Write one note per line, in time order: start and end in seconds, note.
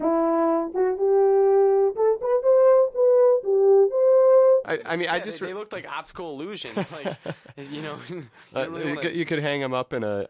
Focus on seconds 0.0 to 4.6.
0.00 0.73 E4
0.74 0.97 F#4
0.97 1.95 G4
1.95 2.20 A4
2.21 2.42 B4
2.42 2.91 C5
2.94 3.43 B4
3.43 3.90 G4
3.90 4.63 C5